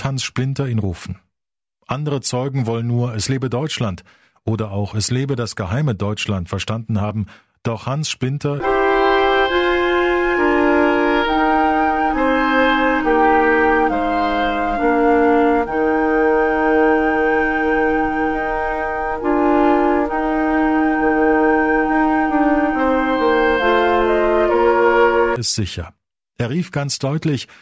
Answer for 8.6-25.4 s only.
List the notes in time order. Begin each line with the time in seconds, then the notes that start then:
8.60 E4 G4 C5 G5
9.48 F4 G#5
10.37 D4 A#4
11.25 D#4 G5
12.13 C4 C5 G#5
13.04 A#3 G4 G5
13.88 G#3 C5 F5
14.76 A#3 D4 A#4
15.65 D#3 D#4 G5
18.31 D#4
19.19 D4 F4 G#5
20.05 D#4 G5
20.99 D#3
21.88 D#4
22.29 D4
22.73 C4 C5
23.18 A#3
23.58 A3 F4 F5
24.05 D#5
24.48 A#3 A#4 C#5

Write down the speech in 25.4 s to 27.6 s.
ist sicher. Er rief ganz deutlich